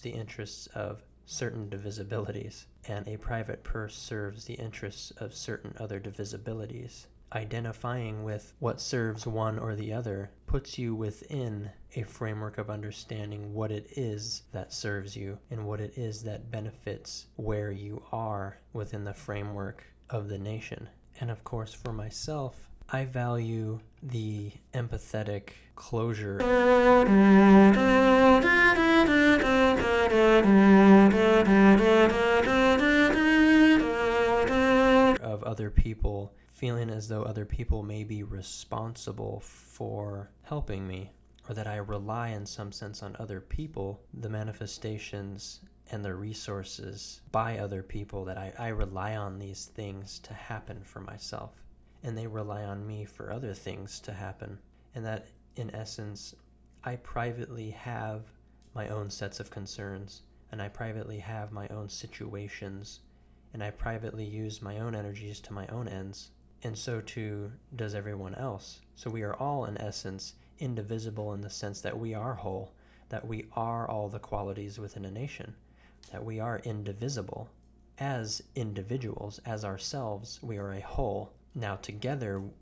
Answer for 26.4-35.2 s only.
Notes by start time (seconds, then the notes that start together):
26.40 B3
27.06 G3
27.75 C4
28.42 F4
28.76 E4
29.06 D4
29.42 C4
29.80 A#3
30.10 A3
30.43 G3
31.12 A3
31.46 G3
31.78 A3
32.10 A#3
32.45 C4
32.79 D4
33.13 D#4
33.80 A#3
34.48 C4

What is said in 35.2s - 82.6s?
of other people, feeling as though other people may be responsible for helping me, or that I rely in some sense on other people, the manifestations and the resources by other people, that I, I rely on these things to happen for myself. And they rely on me for other things to happen. And that, in essence, I privately have my own sets of concerns and I privately have my own situations, and I privately use my own energies to my own ends, and so too does everyone else. So we are all, in essence, indivisible in the sense that we are whole, that we are all the qualities within a nation, that we are indivisible. As individuals, as ourselves, we are a whole. Now, together,